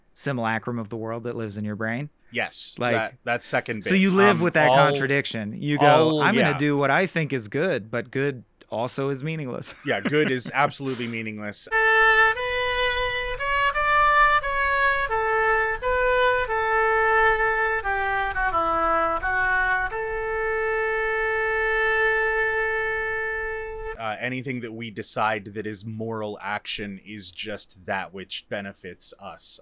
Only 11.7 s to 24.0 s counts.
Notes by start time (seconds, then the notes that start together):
11.71 A4
12.35 B4
13.39 C#5
13.74 D5
14.42 C#5
15.09 A4
15.82 B4
16.47 A4
17.83 G4
18.34 F#4
18.52 E4
19.21 F#4
19.90 A4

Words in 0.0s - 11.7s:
simulacrum of the world that lives in your brain? Yes, Like- that, that second. So you live Um, with that all- contradiction. You go, all- I'm yeah. going to do what I think is good, but good also is meaningless. yeah, good is absolutely meaningless.